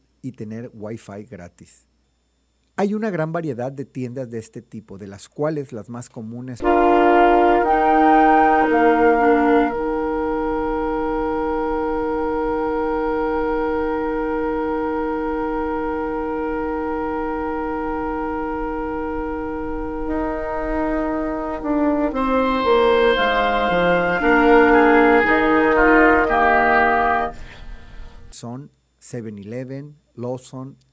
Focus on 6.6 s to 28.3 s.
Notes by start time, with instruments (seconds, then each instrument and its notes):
6.60 bassoon D4, clarinet F4, oboe A#4, flute F5
7.61 bassoon D#4, clarinet D#4, flute G5
8.69 bassoon A#3, flute F5
9.18 clarinet D4
9.71 bassoon D#3, clarinet D#4, flute G5
20.06 bassoon D#4
21.62 bassoon D4
22.12 bassoon C4, oboe C5
22.63 bassoon A#3
23.15 bassoon G#3, flute F5
23.69 bassoon F3
24.19 bassoon A#3, clarinet D4, oboe A#4
24.72 oboe G#4
25.23 bassoon D#3, clarinet D#4, flute D#5
25.75 oboe F4
26.28 clarinet A#3, oboe G4